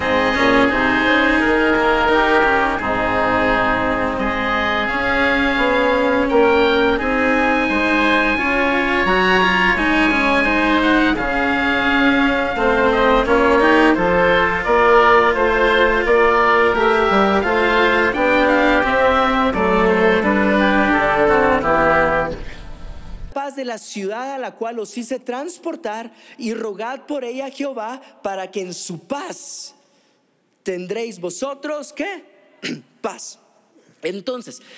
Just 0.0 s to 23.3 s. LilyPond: <<
  \new Staff \with { instrumentName = "oboe" } { \time 4/4 \tempo 4 = 86 dis''4 c''4 ais'2 | gis'2 dis''4 f''4~ | f''4 g''4 gis''2~ | gis''4 ais''4 gis''4. fis''8 |
f''2~ f''8 dis''8 cis''4 | c''4 d''4 c''4 d''4 | e''4 f''4 g''8 f''8 e''4 | d''8 c''8 b'4 a'4 g'4 | }
  \new Staff \with { instrumentName = "oboe" } { \time 4/4 gis'2. g'4 | dis'2 gis'2~ | gis'4 ais'4 gis'4 c''4 | cis''2. c''4 |
gis'2 c''4 f'8 g'8 | a'4 ais'4 c''4 ais'4~ | ais'4 c''4 g'2 | a'4. g'4 fis'8 e'4 | }
  \new Staff \with { instrumentName = "cello" } { \time 4/4 c'8 cis'8 dis'4. ais8 dis'8 cis'8 | c'2. cis'4~ | cis'2 dis'2 | f'4 fis'8 f'8 dis'8 cis'8 dis'4 |
cis'2 c'4 cis'8 dis'8 | f'1 | g'4 f'4 d'4 c'4 | a4 d'4. c'8 b4 | }
  \new Staff \with { instrumentName = "bassoon" } { \time 4/4 gis,8 ais,8 c8 cis8 dis2 | gis,2 gis4 cis'4 | b4 ais4 c'4 gis4 | cis'4 fis4 gis2 |
cis4 cis'4 a4 ais4 | f4 ais4 a4 ais4 | a8 g8 a4 b4 c'4 | fis4 g4 d4 e4 | }
>>